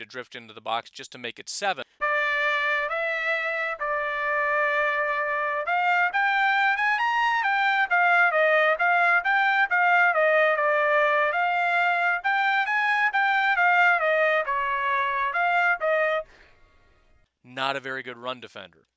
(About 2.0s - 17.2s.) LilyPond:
\new Staff \with { instrumentName = "trumpet" } { \time 4/4 \tempo 4 = 135 d''2 e''2 | d''1~ | d''16 f''4 g''4. gis''8 ais''8.~ | ais''16 g''4 f''4 dis''4 f''8.~ |
f''16 g''4 f''4 dis''4 d''8.~ | d''4 f''2 g''4 | gis''4 g''4 f''4 dis''4 | cis''2 f''4 dis''4 | }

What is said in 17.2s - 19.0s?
Not a very good run defender.